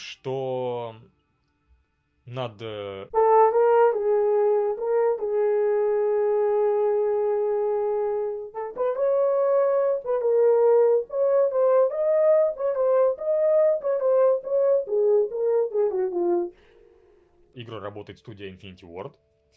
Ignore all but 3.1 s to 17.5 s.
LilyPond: \new Staff \with { instrumentName = "horn" } { \time 4/4 \tempo 4 = 143 a'4 ais'4 gis'2 | ais'4 gis'2.~ | gis'1~ | gis'4 a'8 b'8 cis''2~ |
cis''8 b'8 ais'2 cis''4 | c''4 dis''4. cis''8 c''4 | dis''4. cis''8 c''4 cis''4 | gis'4 ais'4 gis'8 fis'8 f'4 | }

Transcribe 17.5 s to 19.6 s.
игрой работает студия Infinity Ward.